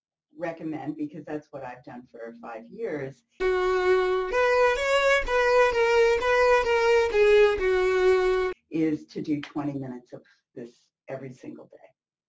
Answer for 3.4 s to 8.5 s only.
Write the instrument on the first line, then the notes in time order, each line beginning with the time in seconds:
violin
3.40 F#4
4.31 B4
4.76 C#5
5.26 B4
5.72 A#4
6.20 B4
6.63 A#4
7.12 G#4
7.59 F#4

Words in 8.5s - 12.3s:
is to do 20 minutes of this every single day.